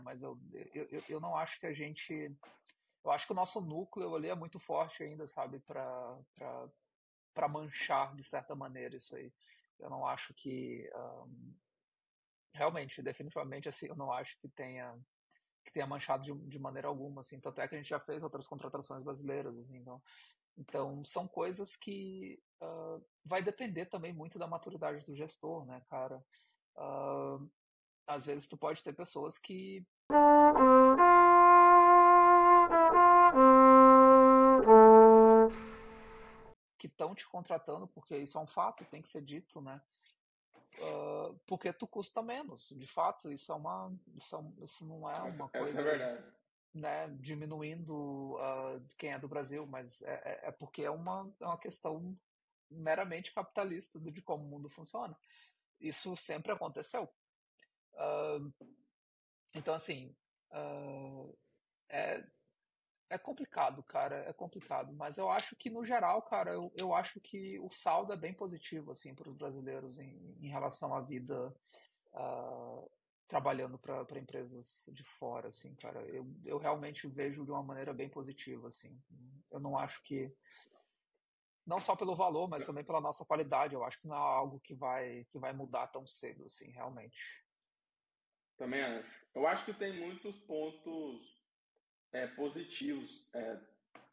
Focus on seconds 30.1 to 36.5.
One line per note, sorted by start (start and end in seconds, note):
30.10 30.53 D4
30.57 30.97 C4
30.97 32.70 F4
32.70 32.91 E4
32.92 33.33 F4
33.33 34.63 C4
34.63 35.49 A3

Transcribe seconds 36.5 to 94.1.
que estão te contratando porque isso é um fato, tem que ser dito, né, uh, porque tu custa menos, de fato, isso é uma, isso, é, isso não é uma essa, coisa... Essa é verdade né, diminuindo uh, quem é do Brasil, mas é, é, é porque é uma, é uma questão meramente capitalista de como o mundo funciona. Isso sempre aconteceu. Uh, então, assim, é, é complicado, cara, é complicado. Mas eu acho que, no geral, cara, eu, eu acho que o saldo é bem positivo, assim, para os brasileiros em, em relação à vida uh, trabalhando para empresas de fora, assim, cara. Eu, eu realmente vejo de uma maneira bem positiva, assim. Eu não acho que não só pelo valor, mas também pela nossa qualidade. Eu acho que não é algo que vai que vai mudar tão cedo, assim, realmente. Também acho. Eu acho que tem muitos pontos é, positivos, é,